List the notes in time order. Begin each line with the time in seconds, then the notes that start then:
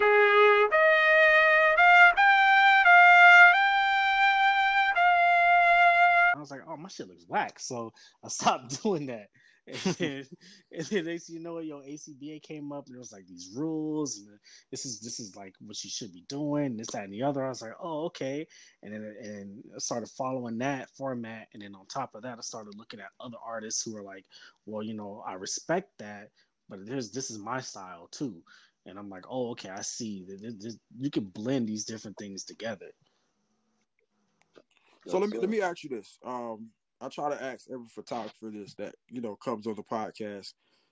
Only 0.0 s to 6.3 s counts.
0.00 G#4
0.71 D#5
1.76 F5
2.16 G5
2.84 F5
3.53 G5
4.95 F5